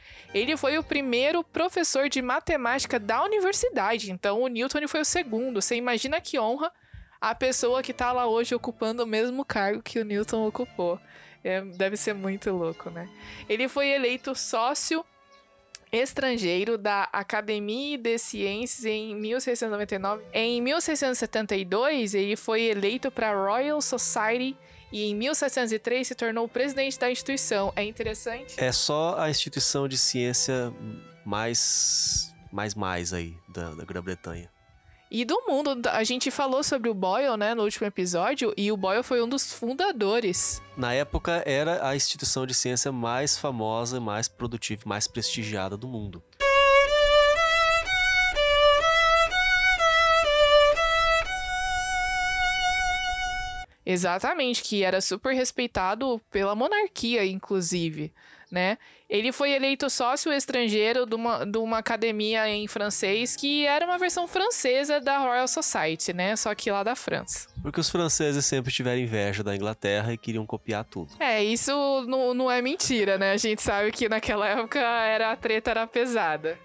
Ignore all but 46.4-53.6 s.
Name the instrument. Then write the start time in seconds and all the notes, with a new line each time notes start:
violin
46.40 C#5
46.87 D5
47.35 E5
47.85 F#5
48.35 D5
48.80 E5
49.30 F#5
49.78 E5
50.24 D5
50.76 E5
51.25 F#5